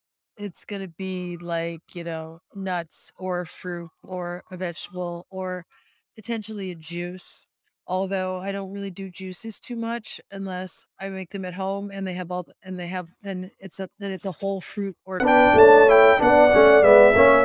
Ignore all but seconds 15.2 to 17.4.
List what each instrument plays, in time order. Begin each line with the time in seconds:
15.20 tuba B3, trombone D4, horn B4
15.26 trumpet G5
15.54 tuba A3, horn C#5, trumpet A5
15.88 trombone E4, trumpet G5
16.18 tuba B3, trombone D4, horn D5, trumpet F#5
16.52 tuba A3, trombone C#4
16.82 tuba G#3, trombone B3, trumpet E5
17.15 tuba A#3, trombone C#4, horn C#5